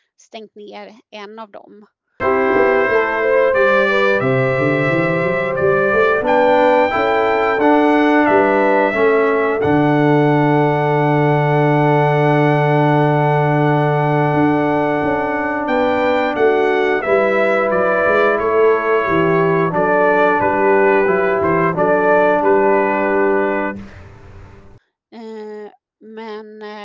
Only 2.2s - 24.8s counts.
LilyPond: <<
  \new Staff \with { instrumentName = "trumpet" } { \time 4/4 \tempo 4 = 89 c''2 d''4 e''4~ | e''4 d''4 g''2 | fis''4 e''2 fis''4~ | fis''1~ |
fis''1 | g''4 fis''4 e''4 d''4 | cis''2 d''4 b'4~ | b'8 c''8 d''4 b'2 | }
  \new Staff \with { instrumentName = "horn" } { \time 4/4 g'4 a'8 c''4 b'8 c''4~ | c''2 b'4 a'4~ | a'4 b'4 a'2~ | a'1~ |
a'1 | b'4 fis'4 b'2 | a'4 g'4 a'4 g'4~ | g'4 a'4 g'2 | }
  \new Staff \with { instrumentName = "trombone" } { \time 4/4 e'2 g'2~ | g'2 d'4 e'4 | d'2 cis'4 d'4~ | d'1~ |
d'1~ | d'2 e'2~ | e'2 d'2 | e'4 d'2. | }
  \new Staff \with { instrumentName = "tuba" } { \time 4/4 c'8 b8 a4 g4 c8 d8 | e8 fis8 g8 a8 b4 cis'4 | d'4 g4 a4 d4~ | d1~ |
d2 d'4 cis'4 | b4 a4 g4 fis8 gis8 | a4 e4 fis4 g4 | fis8 e8 fis4 g2 | }
>>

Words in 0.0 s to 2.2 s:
stängt ner en av dem.